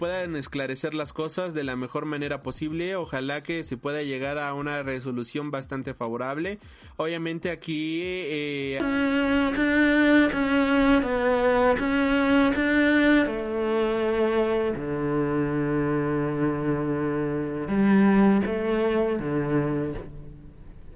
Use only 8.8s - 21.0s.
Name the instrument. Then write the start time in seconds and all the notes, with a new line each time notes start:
cello
8.80 C#4
9.56 D4
10.32 C#4
11.02 B3
11.79 C#4
12.55 D4
13.26 A3
14.75 D3
17.68 G3
18.45 A3
19.19 D3